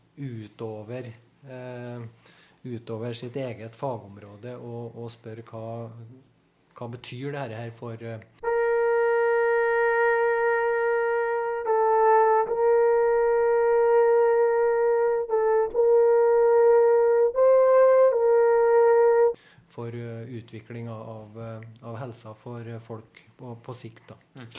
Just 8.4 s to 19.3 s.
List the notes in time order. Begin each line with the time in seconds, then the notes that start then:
8.43 A#4
11.65 A4
12.47 A#4
15.29 A4
15.74 A#4
17.34 C5
18.11 A#4